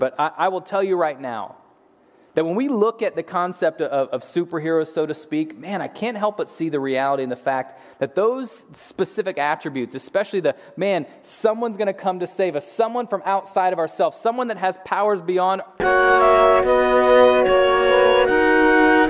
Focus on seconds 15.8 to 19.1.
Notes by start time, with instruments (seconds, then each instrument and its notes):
15.80 cello A#3, horn F#4, saxophone C#5, clarinet F#5
16.19 clarinet E5
16.63 cello B3, saxophone B4, clarinet D#5
17.43 cello A#3, clarinet C#5, saxophone C#5
17.87 saxophone B4
18.25 cello D#4, saxophone A#4, clarinet F#5